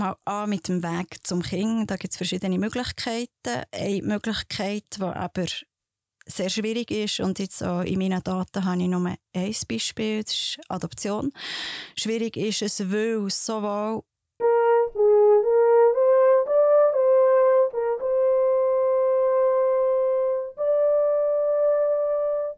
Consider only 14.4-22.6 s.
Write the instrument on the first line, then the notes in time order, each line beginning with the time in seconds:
horn
14.40 A#4
14.95 G#4
15.43 A#4
15.94 C5
16.46 D5
16.93 C5
17.73 A#4
18.00 C5
20.57 D5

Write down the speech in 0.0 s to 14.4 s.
mal an mit dem Weg zum Kind. Da gibt es verschiedene Möglichkeiten. Eine Möglichkeit, die aber sehr schwierig ist und jetzt auch in meinen Daten habe ich nur ein Beispiel, das ist Adoption. Schwierig ist es, weil sowohl